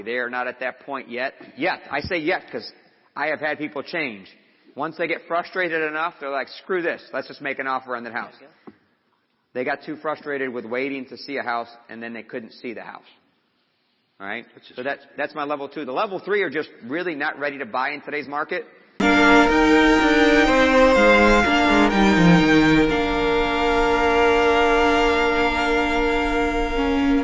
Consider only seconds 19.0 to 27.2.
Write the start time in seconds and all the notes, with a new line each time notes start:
19.00 A#3 D4 A#4 F5
19.48 D#4 G5
20.01 D4
20.46 C4 C5
20.94 G#3 F5
21.43 A#3 D4 A#4
21.68 G#3
21.89 G3 D#4 G5
22.16 F3
22.40 D#3
22.89 A#3 D4 F5
26.75 C#4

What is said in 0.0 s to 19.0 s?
They are not at that point yet. Yet. I say yet because I have had people change. Once they get frustrated enough, they're like, screw this. Let's just make an offer on that house. They got too frustrated with waiting to see a house and then they couldn't see the house. Alright? So that's, that's my level two. The level three are just really not ready to buy in today's market.